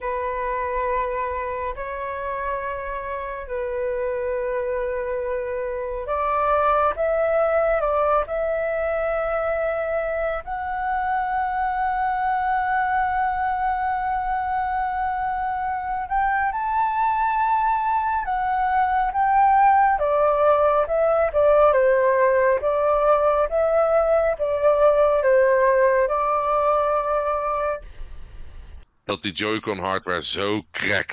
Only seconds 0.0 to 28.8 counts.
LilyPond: \new Staff \with { instrumentName = "flute" } { \time 4/4 \tempo 4 = 69 b'2 cis''2 | b'2. d''4 | e''4 d''8 e''2~ e''8 | fis''1~ |
fis''2~ fis''8 g''8 a''4~ | a''4 fis''4 g''4 d''4 | e''8 d''8 c''4 d''4 e''4 | d''4 c''4 d''2 | }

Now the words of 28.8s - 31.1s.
dat die Joy-Con hardware zo crack